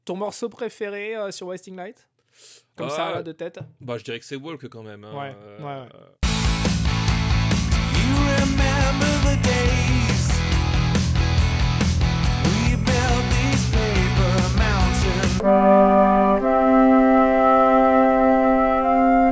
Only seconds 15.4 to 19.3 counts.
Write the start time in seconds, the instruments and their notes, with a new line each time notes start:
15.40 bassoon G3, clarinet B3, oboe G4, flute D5
16.39 bassoon C4, clarinet C4, flute E5
18.82 flute F5